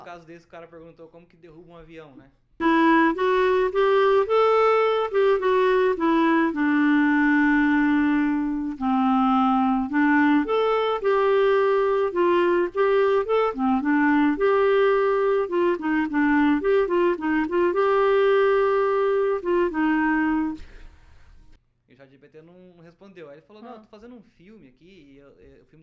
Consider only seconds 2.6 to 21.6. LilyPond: \new Staff \with { instrumentName = "clarinet" } { \time 4/4 \tempo 4 = 107 e'4 fis'4 g'4 a'4~ | a'8 g'8 fis'4 e'4 d'4~ | d'2. c'4~ | c'4 d'4 a'4 g'4~ |
g'4 f'4 g'4 a'8 c'8 | d'4 g'2 f'8 dis'8 | d'4 g'8 f'8 dis'8 f'8 g'4~ | g'2 f'8 dis'4. | }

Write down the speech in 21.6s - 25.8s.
E o chat GPT não respondeu. Aí ele falou, não, eu tô fazendo um filme aqui e eu, eu, o filme